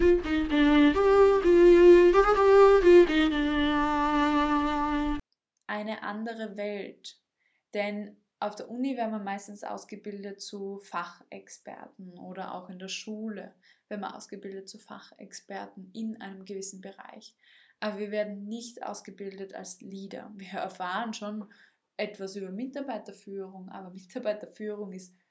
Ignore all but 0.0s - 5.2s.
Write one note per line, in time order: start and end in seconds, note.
0.00 0.21 F4
0.24 0.48 D#4
0.50 0.94 D4
0.94 1.41 G4
1.43 2.13 F4
2.13 2.24 G4
2.24 2.35 G#4
2.35 2.82 G4
2.82 3.05 F4
3.08 3.30 D#4
3.30 5.19 D4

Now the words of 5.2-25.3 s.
eine andere Welt. Denn auf der Uni werden wir meistens ausgebildet zu Fachexperten oder auch in der Schule werden wir ausgebildet zu Fachexperten in einem gewissen Bereich. Aber wir werden nicht ausgebildet als Leader. Wir erfahren schon etwas über Mitarbeiterführung, aber Mitarbeiterführung ist